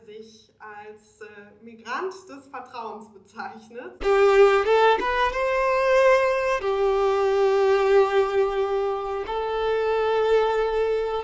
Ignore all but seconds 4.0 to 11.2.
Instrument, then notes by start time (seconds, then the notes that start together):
violin
4.02 G4
4.65 A4
5.00 B4
5.32 C5
6.60 G4
9.27 A4